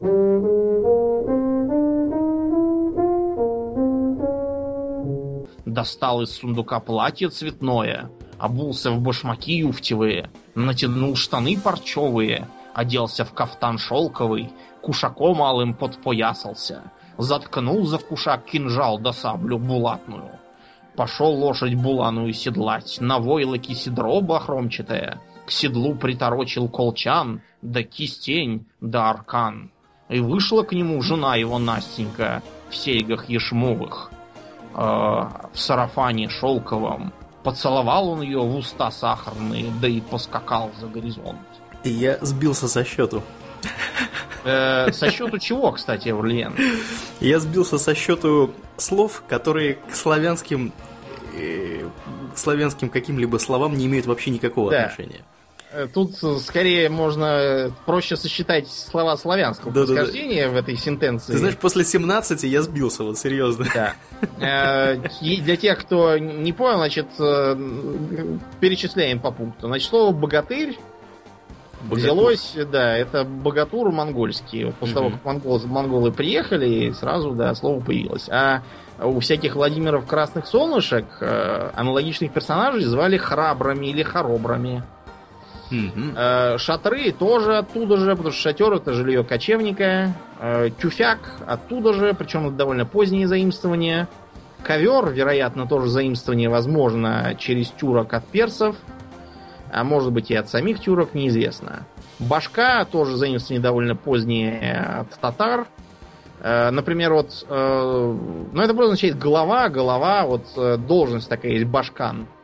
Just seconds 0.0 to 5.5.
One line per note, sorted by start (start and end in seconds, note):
0.02 0.42 G3
0.42 0.83 G#3
0.83 1.25 A#3
1.26 1.68 C4
1.68 2.10 D4
2.11 2.51 D#4
2.51 2.93 E4
2.96 3.37 F4
3.37 3.75 A#3
3.75 4.17 C4
4.19 5.03 C#4
5.03 5.45 C#3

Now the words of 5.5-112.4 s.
Достал из сундука платье цветное, обулся в башмаки юфтевые, натянул штаны парчевые, оделся в кафтан шелковый, кушаком алым подпоясался, заткнул за кушак кинжал да саблю булатную. Пошел лошадь буланую седлать, на войлоке седро бахромчатое, к седлу приторочил колчан, да кистень, да аркан. И вышла к нему жена его Настенька в серьгах ешмовых, э, в сарафане шелковом, Поцеловал он ее в уста сахарные, да и поскакал за горизонт. Я сбился со счету. Э, со счету чего, кстати, Орлиен? Я сбился со счету слов, которые к славянским э, к славянским каким-либо словам не имеют вообще никакого да. отношения. Э, тут скорее можно проще сосчитать слова славянского да, происхождения да, да. в этой сентенции. Ты знаешь, после 17 я сбился, вот серьезно. Да. И для тех, кто не понял, значит, перечисляем по пункту. Значит, слово богатырь взялось, да, это богатур монгольский. После того, как монголы, монголы приехали, сразу, да, слово появилось. А у всяких Владимиров Красных Солнышек аналогичных персонажей звали храбрами или хоробрами. Угу. Шатры тоже оттуда же, потому что шатер это жилье кочевника. Э, тюфяк оттуда же, причем это довольно позднее заимствование. Ковер, вероятно, тоже заимствование, возможно, через тюрок от персов. А может быть и от самих тюрок, неизвестно. Башка тоже заимствование довольно позднее от татар. Э, например, вот, ну это просто означает голова, голова, вот должность такая есть, башкан.